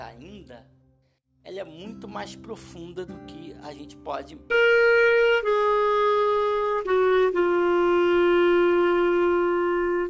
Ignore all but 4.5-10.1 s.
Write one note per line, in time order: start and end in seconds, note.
4.50 5.42 A#4
5.42 6.83 G#4
6.85 7.32 F#4
7.33 10.10 F4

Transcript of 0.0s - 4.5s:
ainda, ela é muito mais profunda do que a gente pode